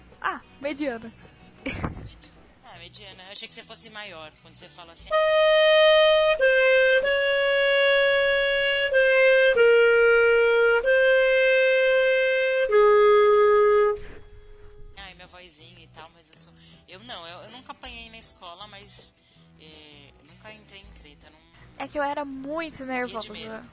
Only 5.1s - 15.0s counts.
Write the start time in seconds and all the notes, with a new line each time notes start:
5.10 D#5
6.39 C5
7.02 C#5
8.92 C5
9.55 A#4
10.83 C5
12.69 G#4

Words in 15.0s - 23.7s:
ai, minha vozinha e tal, mas eu sou... Eu não, eu, eu nunca apanhei na escola, mas é, nunca entrei em treta, não... É que eu era muito nervosa.